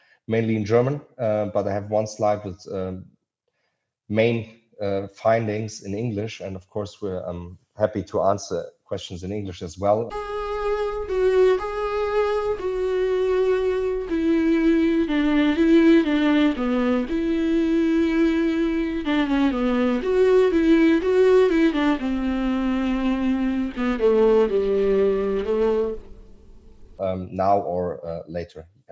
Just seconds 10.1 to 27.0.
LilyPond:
\new Staff \with { instrumentName = "viola" } { \time 4/4 \tempo 4 = 121 gis'2 fis'4 gis'4~ | gis'4 fis'2. | e'2 d'4 e'4 | d'4 b4 e'2~ |
e'2 d'8 cis'8 b4 | fis'4 e'4 fis'4 e'8 d'8 | c'2.~ c'8 b8 | a4 g2 a4 | }